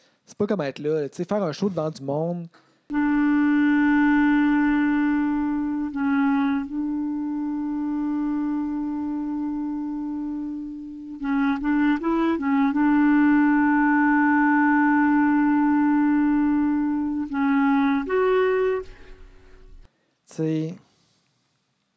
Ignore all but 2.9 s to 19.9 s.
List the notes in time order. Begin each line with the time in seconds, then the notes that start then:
2.90 D4
5.91 C#4
6.65 D4
11.20 C#4
11.60 D4
12.00 E4
12.38 C#4
12.72 D4
17.29 C#4
18.06 F#4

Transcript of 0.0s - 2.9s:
C'est pas comme être là. Tu sais, faire un show devant du monde,